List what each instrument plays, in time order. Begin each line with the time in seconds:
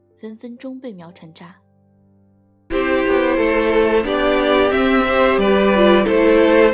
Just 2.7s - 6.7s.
2.70 cello C4, viola E4, violin G4 C5
3.07 cello B3
3.36 cello A3, violin A4
4.03 cello B3, viola D4, violin G4 D5
4.68 viola C4, cello C4, violin E5
5.07 viola G4, violin C5
5.37 cello G3, violin B4 D5
5.75 viola F4
6.03 cello A3, viola E4, violin A4 C5